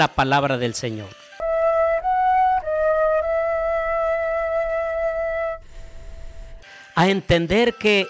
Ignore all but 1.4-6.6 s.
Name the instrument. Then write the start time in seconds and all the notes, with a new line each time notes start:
flute
1.40 E5
2.01 F#5
2.62 D#5
3.21 E5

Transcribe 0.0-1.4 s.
la palabra del Señor,